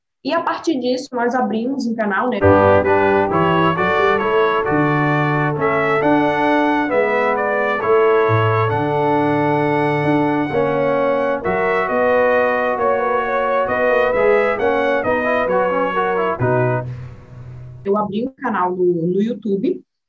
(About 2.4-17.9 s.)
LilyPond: <<
  \new Staff \with { instrumentName = "trumpet" } { \time 4/4 \tempo 4 = 133 g'4 b'4 cis''4 d''4 | cis''4 d''2 e''4 | fis''2 e''4 d''4 | cis''2 fis''2~ |
fis''1 | e''4 dis''2 cis''4~ | cis''4 dis''4 e''4 fis''4 | dis''4 cis''2 b'4 | }
  \new Staff \with { instrumentName = "horn" } { \time 4/4 d'4 g'2 a'4~ | a'1~ | a'2 b'2 | a'1~ |
a'2 cis''2 | ais'4 b'2 cis''8 b'8 | cis''4 b'2 cis''4 | b'2 ais'4 fis'4 | }
  \new Staff \with { instrumentName = "trombone" } { \time 4/4 b4 d'4 e'4 fis'4 | e'4 fis'2 cis'4 | d'2 b2 | e'2 d'2~ |
d'2 cis'2 | fis'1~ | fis'2 gis'4 cis'4 | dis'8 e'8 fis'8 cis'8 fis'8 e'8 dis'4 | }
  \new Staff \with { instrumentName = "tuba" } { \time 4/4 g,4 g4 e4 fis8 g8 | a4 d2 a4 | d'2 gis2 | a4 a,4 d2~ |
d4 d'4 ais2 | fis4 b2 ais4~ | ais4 b8 ais8 gis4 ais4 | b4 fis2 b,4 | }
>>